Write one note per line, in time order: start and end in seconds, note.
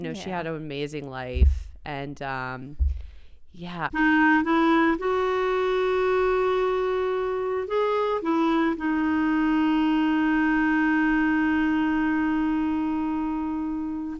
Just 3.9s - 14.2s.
3.93 4.43 D#4
4.43 4.97 E4
4.98 7.67 F#4
7.67 8.21 G#4
8.22 8.76 E4
8.76 14.17 D#4